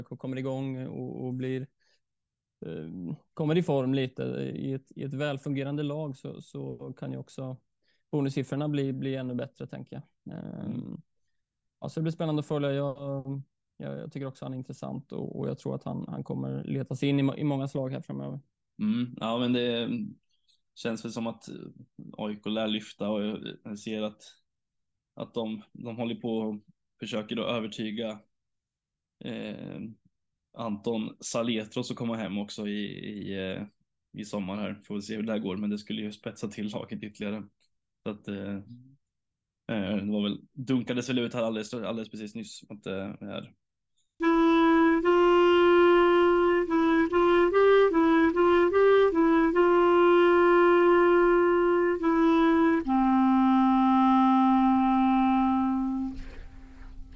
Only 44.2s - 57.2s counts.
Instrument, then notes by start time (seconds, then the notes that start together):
clarinet
44.20 E4
45.02 F4
46.67 E4
47.10 F4
47.51 G4
47.91 E4
48.33 F4
48.71 G4
49.11 E4
49.52 F4
51.99 E4
52.85 C4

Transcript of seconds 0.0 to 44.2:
kommer igång och, och blir kommer i form lite i ett, i ett välfungerande lag så, så kan ju också bonussiffrorna bli, bli ännu bättre tänker jag. Mm. Alltså det blir spännande att följa. Jag, jag, jag tycker också han är intressant och, och, jag tror att han, han kommer leta sig in i, i många slag här framöver. Mm, ja, men det känns väl som att AIK lär lyfta och jag ser att, att de, de håller på försöker då övertyga eh, Anton Saletros att komma hem också i, i, eh, i sommar här. Får vi se hur det här går, men det skulle ju spetsa till laget ytterligare. Så att eh, eh, det var väl, dunkades väl ut här alldeles, alldeles precis nyss att det är